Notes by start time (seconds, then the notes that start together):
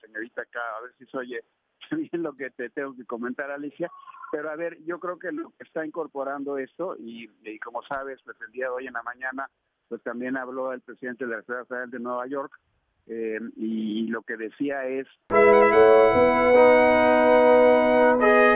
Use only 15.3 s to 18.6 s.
15.30 G#3 E4 B4 E5
15.52 F#5
15.61 E5
15.72 A3 C#5 F#5
16.11 B3 B4
16.54 D#4
18.19 G#4 D#5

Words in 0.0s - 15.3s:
señorita acá, a ver si se oye bien lo que te tengo que comentar, Alicia, pero a ver, yo creo que lo que está incorporando esto, y, como sabes, pues el día de hoy en la mañana, pues también habló el presidente de la Reserva Federal de Nueva York, eh, y lo que decía es